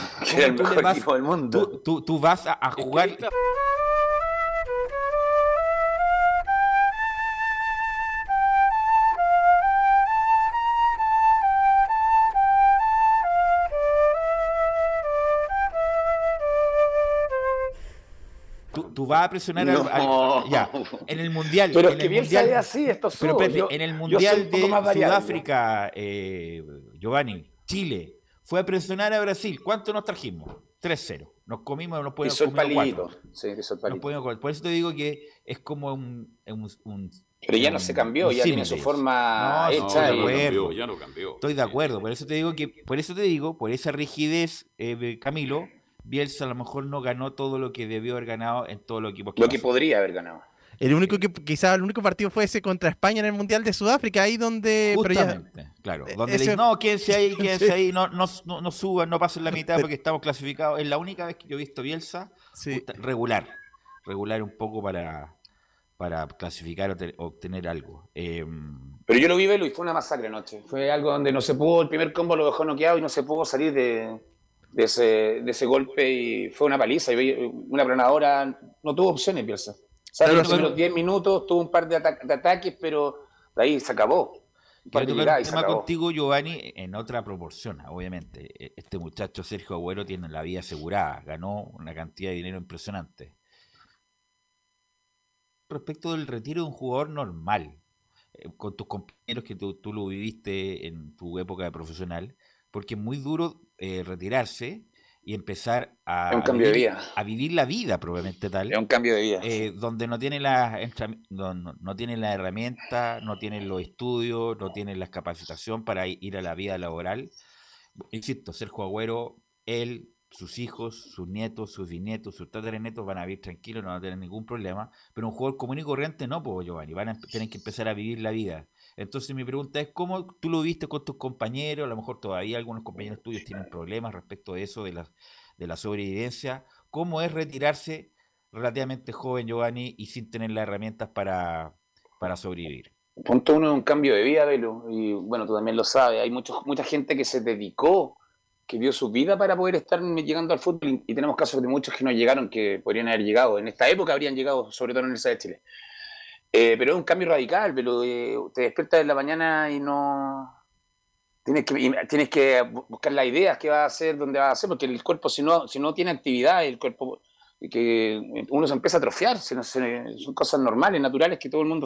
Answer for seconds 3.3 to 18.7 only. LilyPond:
\new Staff \with { instrumentName = "flute" } { \time 4/4 \tempo 4 = 133 b'8 cis''8 d''4 e''4 b'8 cis''8 | d''4 e''4 f''4 g''4 | a''2. g''4 | a''4 f''4 g''4 a''4 |
ais''4 a''4 g''4 a''4 | g''4 a''4 f''4 d''4 | e''2 d''4 g''8 e''8~ | e''4 d''2 c''4 | }